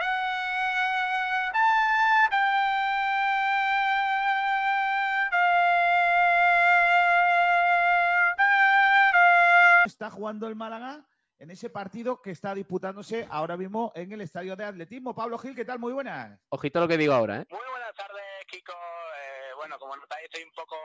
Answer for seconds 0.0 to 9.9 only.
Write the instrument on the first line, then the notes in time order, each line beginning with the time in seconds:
trumpet
0.00 F#5
1.53 A5
2.31 G5
5.31 F5
8.38 G5
9.12 F5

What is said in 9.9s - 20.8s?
está jugando el Málaga en ese partido que está disputándose ahora mismo en el estadio de atletismo. Pablo Gil, ¿qué tal? Muy buenas. Ojito lo que digo ahora, ¿eh? Muy buenas tardes, Kiko. Eh, bueno, como notáis, estoy un poco